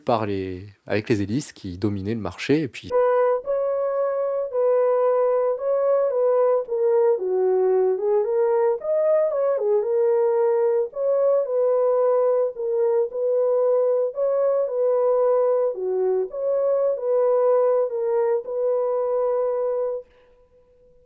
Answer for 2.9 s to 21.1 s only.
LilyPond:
\new Staff \with { instrumentName = "horn" } { \time 4/4 \tempo 4 = 112 b'4 cis''2 b'4~ | b'4 cis''4 b'4 ais'4 | fis'4. gis'8 ais'4 dis''4 | cis''8 gis'8 ais'2 cis''4 |
b'2 ais'4 b'4~ | b'4 cis''4 b'2 | fis'4 cis''4~ cis''16 b'4.~ b'16 | ais'4 b'2. | }